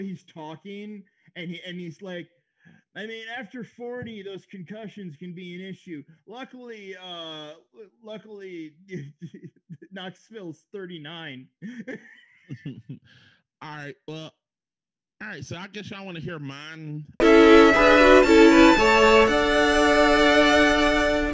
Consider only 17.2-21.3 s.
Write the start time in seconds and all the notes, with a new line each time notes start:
17.20 C#4 E4 A4 E5
17.74 D4 G#4 B4
18.00 F#4
18.22 C#4 E4 A4 A5
18.51 B4
18.76 A3 A4 C#5
19.26 D4 D5 F#5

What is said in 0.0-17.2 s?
He's talking and he and he's like, I mean, after 40, those concussions can be an issue. Luckily, uh luckily Knoxville's 39. all right. Well, all right. So I guess y'all want to hear mine.